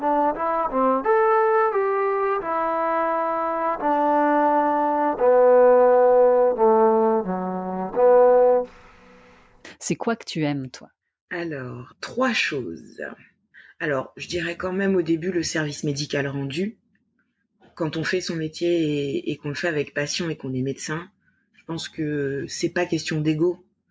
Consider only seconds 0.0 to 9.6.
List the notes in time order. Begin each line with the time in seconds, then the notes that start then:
0.00 D4
0.34 E4
0.70 C4
1.03 A4
1.71 G4
2.41 E4
3.79 D4
5.19 B3
6.55 A3
7.24 F#3
7.95 B3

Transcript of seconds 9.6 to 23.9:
c'est quoi que tu aimes, toi? Alors, trois choses. Alors, je dirais quand même au début le service médical rendu, quand on fait son métier et, qu'on le fait avec passion et qu'on est médecin, je pense que c'est pas question d'ego,